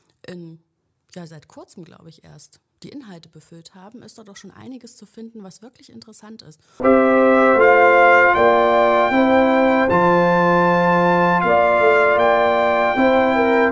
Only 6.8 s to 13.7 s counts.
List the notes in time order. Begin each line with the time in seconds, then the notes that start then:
6.80 C4 G4 C5 E5
7.54 A3 F4 F5
8.34 A#3 D5 G5
9.10 C4 E4 C5
9.89 F3 F4 A5
11.41 A#3 D5 F5
11.79 A3
12.15 A#3 G5
12.95 C4 E4 C5
13.35 A#4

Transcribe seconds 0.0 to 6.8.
in, ja, seit kurzem, glaube ich, erst die Inhalte befüllt haben, ist da doch schon einiges zu finden, was wirklich interessant ist